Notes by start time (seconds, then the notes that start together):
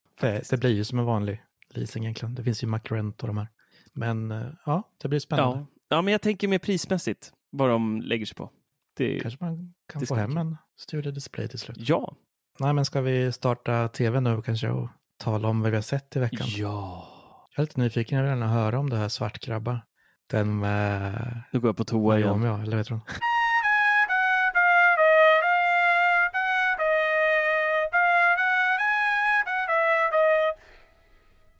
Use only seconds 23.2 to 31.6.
23.20 A#5
23.62 G#5
24.08 F#5
24.54 F5
24.96 D#5
25.41 F5
26.32 F#5
26.78 D#5
27.92 F5
28.36 F#5
28.77 G#5
29.45 F#5
29.67 E5
30.11 D#5